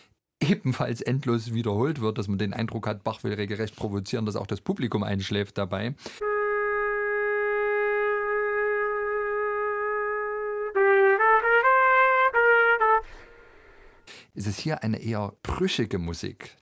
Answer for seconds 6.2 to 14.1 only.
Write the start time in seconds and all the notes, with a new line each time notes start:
6.20 G#4
10.75 G4
11.18 A4
11.42 A#4
11.63 C5
12.34 A#4
12.79 A4